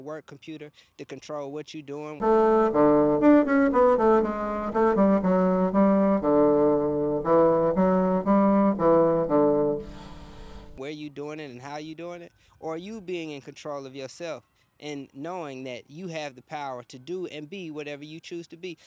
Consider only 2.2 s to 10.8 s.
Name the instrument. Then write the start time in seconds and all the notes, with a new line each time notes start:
bassoon
2.20 A3
2.72 D3
3.20 D4
3.45 C#4
3.72 B3
3.97 A3
4.22 G#3
4.73 A3
4.95 G3
5.22 F#3
5.72 G3
6.20 D3
7.23 E3
7.75 F#3
8.24 G3
8.78 E3
9.27 D3